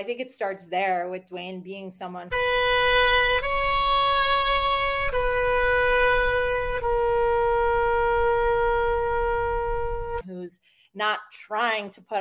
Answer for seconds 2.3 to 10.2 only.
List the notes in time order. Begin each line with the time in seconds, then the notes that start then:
2.31 B4
3.42 C#5
5.12 B4
6.81 A#4